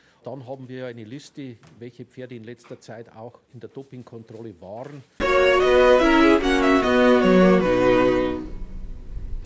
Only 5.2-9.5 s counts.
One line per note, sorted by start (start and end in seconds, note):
5.20 5.62 A#3
5.20 5.99 F#4
5.20 5.59 C#5
5.20 5.61 C#5
5.59 6.00 B3
5.59 5.98 D#5
5.66 6.04 B4
5.98 6.40 C#4
5.98 6.40 E4
5.98 6.23 A#4
5.98 6.39 E5
6.23 6.41 G#4
6.41 6.81 A#3
6.41 6.81 C#4
6.41 8.42 F#4
6.41 6.62 F#5
6.62 6.82 E5
6.82 7.42 B3
6.82 7.23 B3
6.82 7.21 D#5
7.21 7.60 F#3
7.21 7.60 C#5
7.42 7.62 A#3
7.60 8.41 B2
7.60 8.45 D#4
7.60 8.40 B4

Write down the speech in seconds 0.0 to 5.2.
Dann haben wir eine Liste, welche Pferde in letzter Zeit auch in der Dopingkontrolle waren.